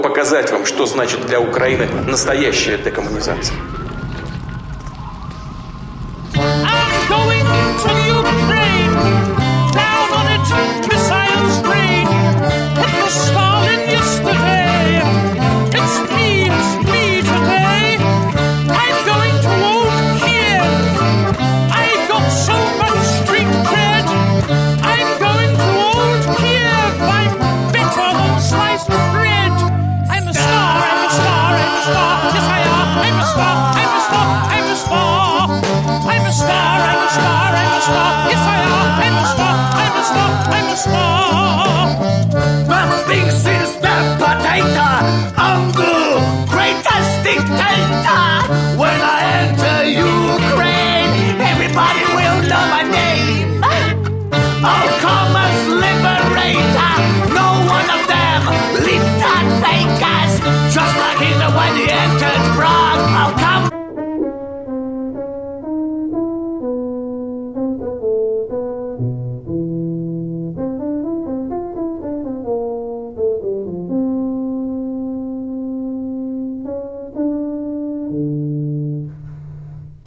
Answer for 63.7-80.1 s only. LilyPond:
\new Staff \with { instrumentName = "tuba" } { \time 4/4 \tempo 4 = 125 e'8 dis'8 cis'4 c'4 cis'4 | dis'4 e'4 b2 | c'8 b8 a4 b4 b,4 | e2~ e16 c'8 d'8 e'8 c'16~ |
c'16 f'8 e'8 d'8 c'8 ais4. a16~ | a16 g8 f8 c'2~ c'8.~ | c'2. cis'4 | d'2 d2 | }